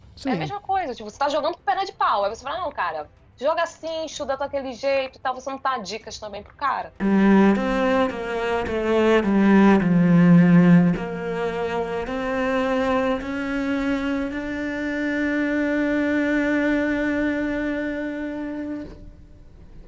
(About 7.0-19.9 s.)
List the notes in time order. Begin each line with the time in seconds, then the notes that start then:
7.00 G3
7.56 C4
8.10 A#3
8.67 A3
9.23 G3
9.80 F3
10.96 A#3
12.07 C4
13.21 C#4
14.31 D4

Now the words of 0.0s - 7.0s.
Sim. É a mesma coisa. Tipo, você tá jogando com perna de pau. Aí você fala, não, cara, joga assim, estuda daquele jeito e tal. Você não tá dicas também pro cara.